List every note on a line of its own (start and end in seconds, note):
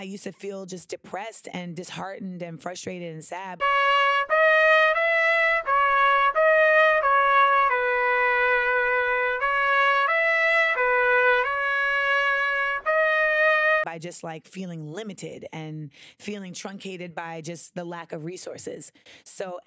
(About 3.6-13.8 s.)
3.60 4.27 C#5
4.29 4.94 D#5
4.94 5.62 E5
5.65 6.34 C#5
6.35 7.02 D#5
7.02 7.69 C#5
7.69 9.40 B4
9.40 10.07 C#5
10.07 10.75 E5
10.76 11.43 B4
11.43 12.80 C#5
12.85 13.84 D#5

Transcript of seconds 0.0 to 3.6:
I used to feel just depressed and disheartened and frustrated and sad